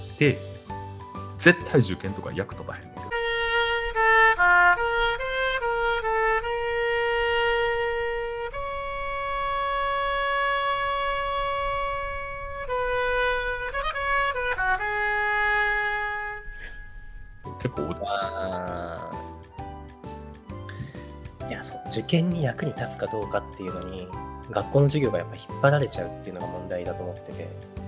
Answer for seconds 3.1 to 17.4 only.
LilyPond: \new Staff \with { instrumentName = "oboe" } { \time 4/4 \tempo 4 = 144 ais'2 a'4 f'4 | ais'4 c''4 ais'4 a'4 | ais'1~ | ais'4 cis''2.~ |
cis''1~ | cis''2. b'4~ | b'4. cis''16 dis''16 cis''4 b'8 fis'8 | gis'1 | }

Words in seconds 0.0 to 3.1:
て絶対受験とか役立たへんけど